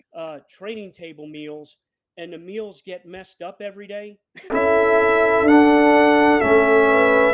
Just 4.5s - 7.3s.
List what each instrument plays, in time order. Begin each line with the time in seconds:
4.50 tuba C#4, trombone E4, horn A4, trumpet E5
5.42 tuba D4, trombone D4, trumpet F#5
6.40 tuba A3, trombone C#4, trumpet E5
6.88 horn B4